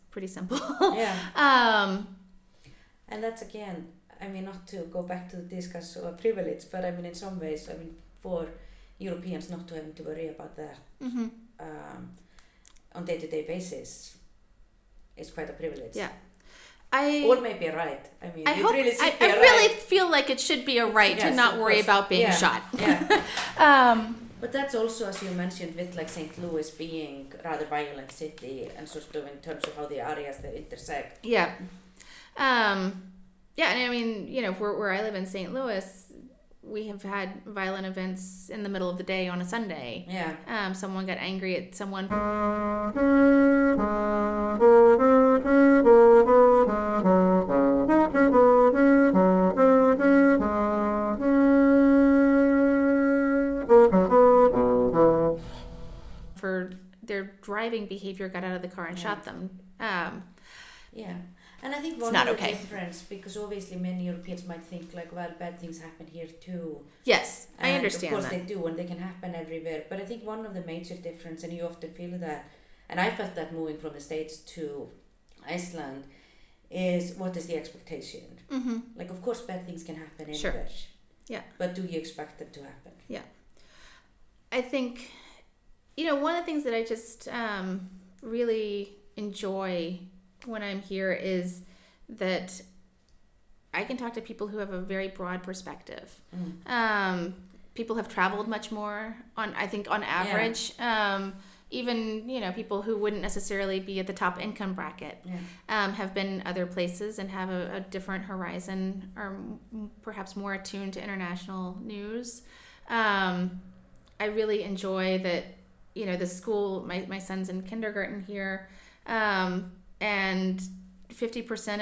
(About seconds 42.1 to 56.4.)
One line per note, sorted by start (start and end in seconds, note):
42.10 42.92 G#3
42.94 43.76 C#4
43.76 44.58 G#3
44.58 44.97 A#3
44.97 45.39 C4
45.43 45.83 C#4
45.83 46.24 A#3
46.24 46.66 B3
46.66 47.03 G#3
47.03 47.44 F#3
47.47 47.87 C#3
47.87 48.07 D#4
48.13 48.31 C#4
48.31 48.72 B3
48.72 49.12 C#4
49.12 49.54 F#3
49.55 49.96 C4
49.97 50.38 C#4
50.38 51.18 G#3
51.18 53.66 C#4
53.67 53.88 A#3
53.91 54.08 F#3
54.08 54.49 B3
54.51 54.92 B2
54.92 55.33 E3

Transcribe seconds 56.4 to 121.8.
for their driving behavior, got out of the car and Yeah. shot them. Um, Yeah. And I think It's one not of the okay. difference, because obviously many Europeans might think like, well, bad things happen here too. yes, I And understand Of course that. they do, and they can happen everywhere. But I think one of the major difference, and you often feel that, and I felt that moving from the States to Iceland, is what is the expectation? hmm Like, of course, bad things can happen Sure. anywhere. Yeah. But do you expect them to happen? Yeah. I think, you know, one of the things that I just um, really enjoy when I'm here is that I can talk to people who have a very broad perspective. Mm. Um, people have traveled much more on, I think, on average. Um, even you know people who wouldn't necessarily be at the top income bracket Yeah. um, have been other places and have a, a different horizon or m- perhaps more attuned to international news. Um, I really enjoy that, you know, the school, my, my son's in kindergarten here, um, and 50%